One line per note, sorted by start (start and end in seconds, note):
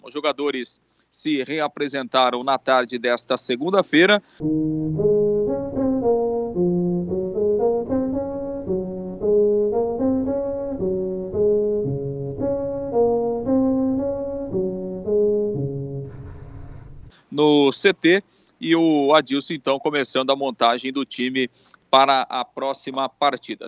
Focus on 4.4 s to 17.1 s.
4.40 4.93 D#3
4.97 5.47 G#3
5.47 5.73 C#4
5.75 6.01 C4
6.01 6.54 A#3
6.54 7.07 F3
7.09 7.34 F#3
7.34 7.58 G#3
7.58 7.85 A#3
7.89 8.12 C4
8.12 8.65 C#4
8.67 9.20 F#3
9.21 9.72 G#3
9.72 9.98 A#3
9.98 10.25 C4
10.25 10.78 C#4
10.79 11.32 F#3
11.33 11.84 G#3
11.84 12.37 C#3
12.39 12.91 C#4
12.91 13.45 A#3
13.45 13.97 C4
13.97 14.50 C#4
14.52 15.04 F#3
15.04 15.54 G#3
15.54 16.07 C#3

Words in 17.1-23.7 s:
no CT e o Adilson então começando a montagem do time para a próxima partida.